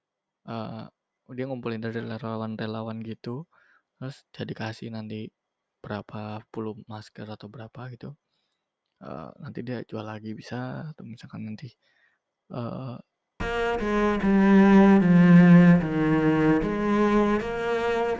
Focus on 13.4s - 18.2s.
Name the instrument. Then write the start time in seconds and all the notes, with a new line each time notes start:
cello
13.40 A#3
13.79 G#3
14.23 G3
15.00 F3
15.81 D#3
16.62 G#3
17.40 A#3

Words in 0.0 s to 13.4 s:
uh, dia ngumpulin dari relawan-relawan gitu. Terus jadi kasih nanti berapa puluh masker atau berapa gitu. Uh, nanti dia jual lagi bisa atau misalkan nanti uh,